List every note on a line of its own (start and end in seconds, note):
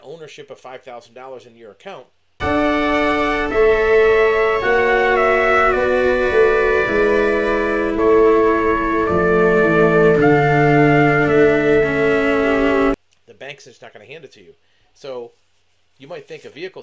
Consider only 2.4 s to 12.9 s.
2.40 3.51 D4
2.40 4.61 A4
2.40 3.49 D5
2.40 3.49 F#5
3.50 4.62 A3
3.50 5.74 C#5
3.50 4.61 E5
4.61 5.74 A#3
4.61 6.83 F#4
4.61 5.16 F#5
5.16 5.72 E5
5.72 6.30 B3
5.72 7.96 B4
5.72 7.94 D5
6.30 6.86 A3
6.86 7.95 G#3
6.86 9.07 E4
7.95 9.06 A3
7.95 12.42 A4
7.95 9.06 C#5
9.06 9.61 F3
9.06 10.15 A3
9.06 10.17 D5
9.61 10.17 E3
10.15 11.26 D3
10.15 11.81 D4
10.21 11.27 F5
11.26 12.93 A3
11.26 12.94 E5
11.83 12.94 C#4
12.42 12.94 G4